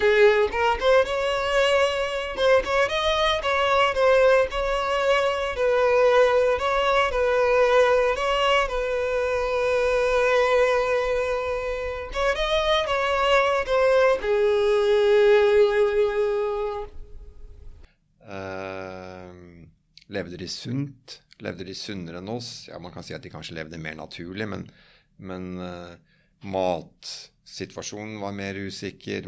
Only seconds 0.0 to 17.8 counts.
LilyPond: \new Staff \with { instrumentName = "violin" } { \time 4/4 \tempo 4 = 114 gis'4 ais'8 c''8 cis''2~ | cis''8 c''8 cis''8 dis''4 cis''4 c''8~ | c''8 cis''2 b'4.~ | b'8 cis''4 b'2 cis''8~ |
cis''8 b'2.~ b'8~ | b'2. cis''8 dis''8~ | dis''8 cis''4. c''4 gis'4~ | gis'1 | }